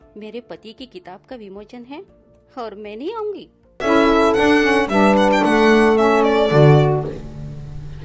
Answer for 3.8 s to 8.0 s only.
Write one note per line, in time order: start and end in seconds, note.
3.80 4.35 C#4
3.80 4.36 E4
3.80 4.88 A4
3.80 4.33 E5
4.33 4.62 D4
4.33 4.87 D4
4.33 4.87 F#5
4.62 4.88 C#4
4.87 5.41 G3
4.87 5.95 D4
4.87 5.41 B4
4.87 5.16 E5
5.16 5.30 F#5
5.32 5.44 G5
5.41 6.51 A3
5.41 7.02 A4
5.41 5.97 F#5
5.95 6.48 C#4
5.95 6.23 E5
6.23 7.03 D5
6.50 7.04 D3
6.50 7.04 F#4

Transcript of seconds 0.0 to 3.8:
मेरे पति की किताब का विमोचन है और मैं नहीं आऊँगी।